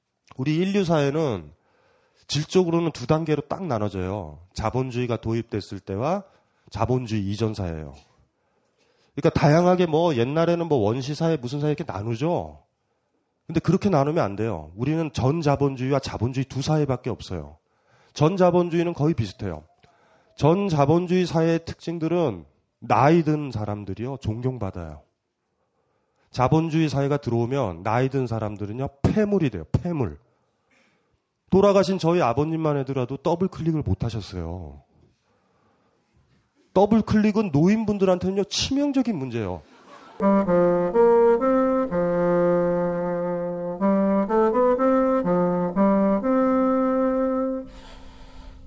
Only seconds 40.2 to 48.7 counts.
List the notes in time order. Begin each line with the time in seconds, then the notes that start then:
40.20 G3
40.45 F3
40.92 A#3
41.38 C4
41.90 F3
43.79 G3
44.27 A3
44.52 B3
44.77 C4
45.23 F3
45.75 G3
46.21 C4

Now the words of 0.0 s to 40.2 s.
우리 인류 사회는 질적으로는 두 단계로 딱 나눠져요. 자본주의가 도입됐을 때와 자본주의 이전 사회예요. 그러니까 다양하게 뭐 옛날에는 뭐 원시 사회 무슨 사회 이렇게 나누죠. 근데 그렇게 나누면 안 돼요. 우리는 전 자본주의와 자본주의 두 사회밖에 없어요. 전 자본주의는 거의 비슷해요. 전 자본주의 사회의 특징들은 나이 든 사람들이요, 존경받아요. 자본주의 사회가 들어오면 나이 든 사람들은요, 폐물이 돼요, 폐물. 돌아가신 저희 아버님만 해더라도 더블 클릭을 못 하셨어요. 더블 클릭은 노인분들한테는요, 치명적인 문제예요.